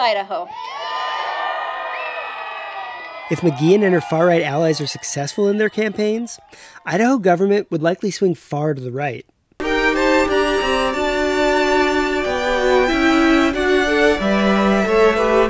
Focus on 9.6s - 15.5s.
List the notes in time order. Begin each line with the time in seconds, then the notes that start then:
9.60 D#4 G4 A#4 G5
9.94 C5 A5
10.28 D4 D5 A#5
10.61 C4
10.92 D4 F#4 A5
12.23 B3 G5
12.44 G4
12.57 F#4
12.87 C#4 E4 E5
13.53 D4 F#4 D5 F#5
13.86 A4
14.19 G3 B4 E5
14.83 A3 A4 C#5
15.16 G4 B4